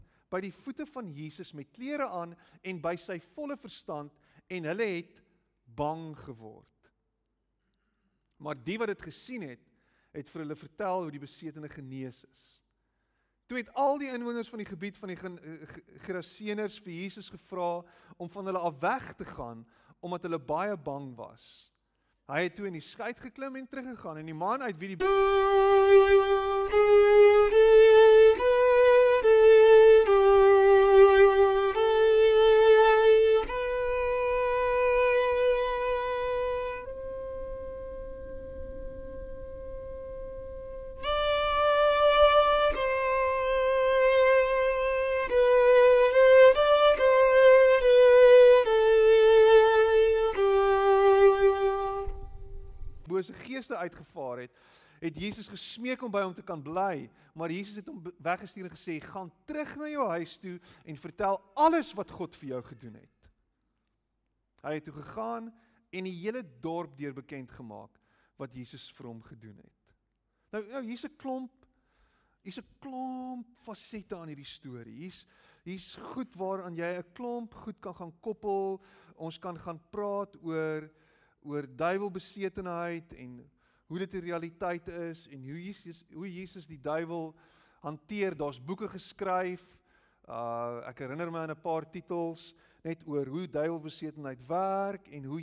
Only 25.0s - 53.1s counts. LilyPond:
\new Staff \with { instrumentName = "violin" } { \time 4/4 \tempo 4 = 71 g'2 gis'4 a'4 | b'4 a'4 g'2 | a'2 b'2~ | b'2 c''2~ |
c''2. d''4~ | d''4 c''2. | b'4 c''8 d''8 c''4 b'4 | a'2 g'2 | }